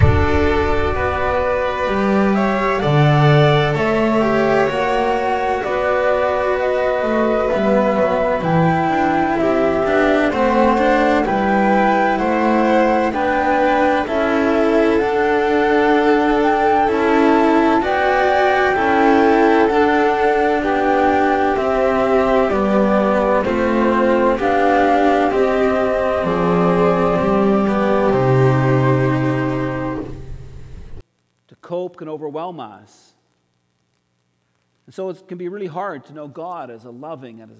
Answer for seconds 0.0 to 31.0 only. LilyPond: <<
  \new Staff \with { instrumentName = "flute" } { \time 4/4 \tempo 4 = 64 d''2~ d''8 e''8 fis''4 | e''4 fis''4 d''4 dis''4 | e''4 g''4 e''4 fis''4 | g''4 fis''4 g''4 e''4 |
fis''4. g''8 a''4 g''4~ | g''4 fis''4 g''4 e''4 | d''4 c''4 f''4 dis''4 | d''2 c''2 | }
  \new Staff \with { instrumentName = "violin" } { \time 4/4 a'4 b'4. cis''8 d''4 | cis''2 b'2~ | b'2 g'4 c''4 | b'4 c''4 b'4 a'4~ |
a'2. d''4 | a'2 g'2~ | g'4 f'4 g'2 | gis'4 g'2. | }
  \new Staff \with { instrumentName = "cello" } { \time 4/4 fis'2 g'4 a'4~ | a'8 g'8 fis'2. | b4 e'4. d'8 c'8 d'8 | e'2 d'4 e'4 |
d'2 e'4 fis'4 | e'4 d'2 c'4 | b4 c'4 d'4 c'4~ | c'4. b8 dis'2 | }
  \new Staff \with { instrumentName = "double bass" } { \time 4/4 d'4 b4 g4 d4 | a4 ais4 b4. a8 | g8 fis8 e8 d'8 c'8 b8 a4 | g4 a4 b4 cis'4 |
d'2 cis'4 b4 | cis'4 d'4 b4 c'4 | g4 a4 b4 c'4 | f4 g4 c2 | }
>>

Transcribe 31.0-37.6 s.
to cope can overwhelm us. And so it can be really hard to know God as a loving and as